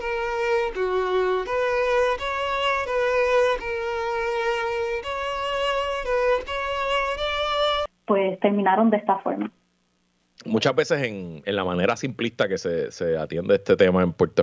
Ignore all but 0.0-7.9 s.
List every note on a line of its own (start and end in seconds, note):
0.00 0.71 A#4
0.75 1.46 F#4
1.46 2.18 B4
2.19 2.86 C#5
2.86 3.57 B4
3.59 5.02 A#4
5.03 6.05 C#5
6.05 6.41 B4
6.46 7.17 C#5
7.17 7.86 D5